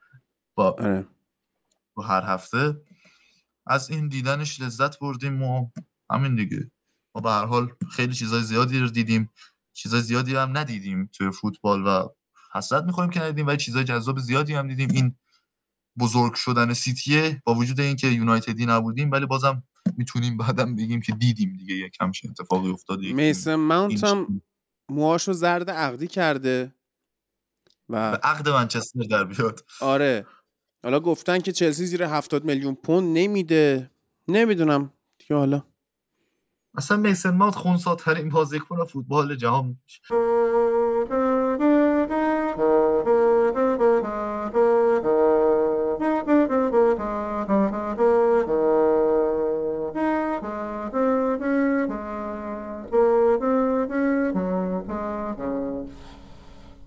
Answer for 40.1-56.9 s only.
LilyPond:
\new Staff \with { instrumentName = "bassoon" } { \time 4/4 \tempo 4 = 122 ais2 c'4 d'4 | dis'4 dis4 ais4 c'8 ais8 | gis4 ais4 dis2 | dis'8 d'8 c'8 ais8 gis4 g8 gis8 |
ais4 dis2. | dis'4 gis4 c'4 cis'4 | gis2 ais4 c'4 | cis'4 fis4 gis4 cis4 | }